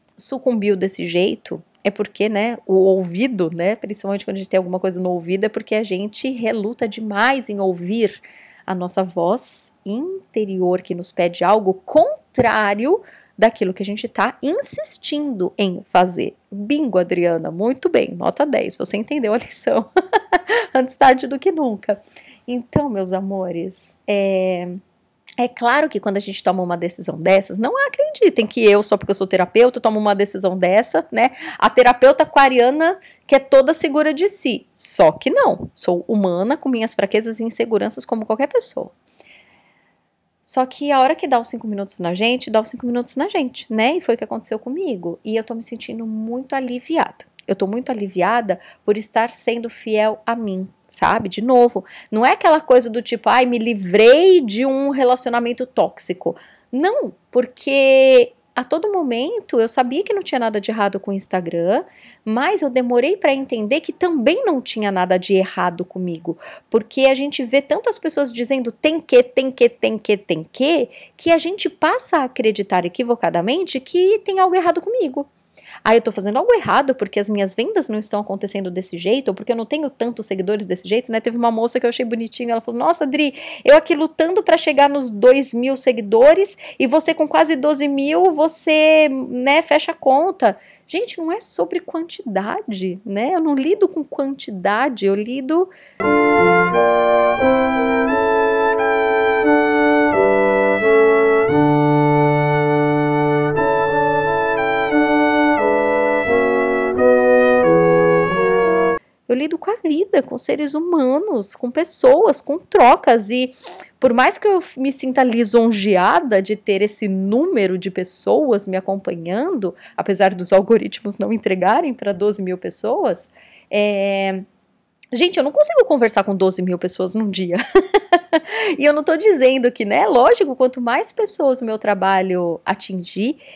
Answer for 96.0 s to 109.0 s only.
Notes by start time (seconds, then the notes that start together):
96.00 D4 F4 A4 F5
96.38 F3
96.70 A#3 D5 G5
97.37 C4 E4 C5
97.75 A#4
98.07 C#4 A4 A5
98.78 G5
99.42 D4 F#5
100.12 G3 B4 E5
100.79 A3 C#4 A4
101.48 D3 D4 F#5
103.54 C#4 E4 A5
103.90 D4
104.24 E4
104.57 G5
104.89 D4 F#5
105.57 G#3 B4 E5
106.26 A#3 C#4 F#4
106.93 B3 D#5
107.62 E3 G#4 C#5
108.28 F#3 A#3 F#4
108.62 E4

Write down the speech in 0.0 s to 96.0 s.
sucumbiu desse jeito, é porque, né, o ouvido, né, principalmente quando a gente tem alguma coisa no ouvido, é porque a gente reluta demais em ouvir a nossa voz interior que nos pede algo contrário daquilo que a gente está insistindo em fazer. Bingo, Adriana, muito bem, nota 10, você entendeu a lição. Antes tarde do que nunca. Então, meus amores, é, é claro que quando a gente toma uma decisão dessas, não acreditem que eu, só porque eu sou terapeuta, tomo uma decisão dessa, né? A terapeuta aquariana que é toda segura de si. Só que não. Sou humana com minhas fraquezas e inseguranças como qualquer pessoa. Só que a hora que dá os cinco minutos na gente, dá os cinco minutos na gente, né? E foi o que aconteceu comigo. E eu tô me sentindo muito aliviada. Eu tô muito aliviada por estar sendo fiel a mim, sabe? De novo, não é aquela coisa do tipo, ai, me livrei de um relacionamento tóxico. Não, porque a todo momento eu sabia que não tinha nada de errado com o Instagram, mas eu demorei para entender que também não tinha nada de errado comigo, porque a gente vê tantas pessoas dizendo tem que, tem que, tem que, tem que, que a gente passa a acreditar equivocadamente que tem algo errado comigo ah, eu tô fazendo algo errado porque as minhas vendas não estão acontecendo desse jeito, ou porque eu não tenho tantos seguidores desse jeito, né? Teve uma moça que eu achei bonitinha, ela falou, nossa, Adri, eu aqui lutando para chegar nos 2 mil seguidores, e você com quase 12 mil, você, né, fecha a conta. Gente, não é sobre quantidade, né? Eu não lido com quantidade, eu lido